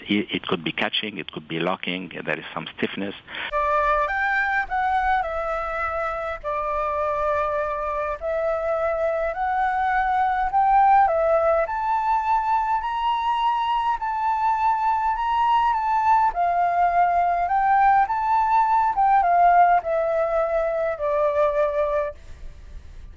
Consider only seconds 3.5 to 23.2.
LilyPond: \new Staff \with { instrumentName = "flute" } { \time 4/4 \tempo 4 = 103 d''4 g''4 fis''4 e''4~ | e''4 d''2. | e''2 fis''2 | g''4 e''4 a''2 |
ais''2 a''2 | ais''4 a''4 f''2 | g''4 a''4. g''8 f''4 | e''2 d''2 | }